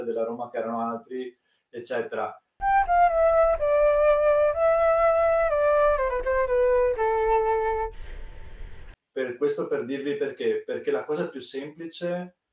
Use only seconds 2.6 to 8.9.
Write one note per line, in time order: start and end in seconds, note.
2.60 2.84 G5
2.87 3.08 F5
3.08 3.57 E5
3.58 4.53 D5
4.53 5.49 E5
5.49 5.97 D5
5.97 6.09 C5
6.09 6.21 B4
6.24 6.47 C5
6.47 6.95 B4
6.96 7.93 A4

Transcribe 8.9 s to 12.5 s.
Per questo per dirvi perché, perché la cosa più semplice